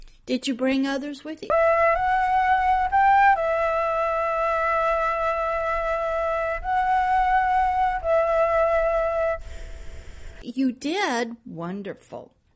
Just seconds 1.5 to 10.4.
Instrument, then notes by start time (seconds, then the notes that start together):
flute
1.50 E5
1.95 F#5
2.91 G5
3.35 E5
6.61 F#5
8.01 E5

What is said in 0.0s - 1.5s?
Did you bring others with you?